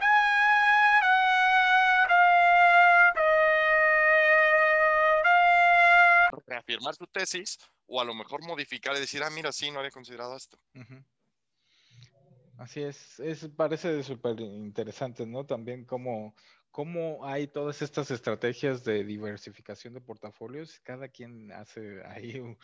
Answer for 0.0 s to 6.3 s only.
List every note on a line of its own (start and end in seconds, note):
0.00 1.01 G#5
1.01 2.06 F#5
2.08 3.13 F5
3.15 5.23 D#5
5.23 6.29 F5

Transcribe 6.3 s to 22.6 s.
reafirmar su tesis o a lo mejor modificar y decir, ah, mira, sí, no había considerado esto. Así es, es parece súper interesante, ¿no? También cómo, cómo hay todas estas estrategias de diversificación de portafolios. Cada quien hace ahí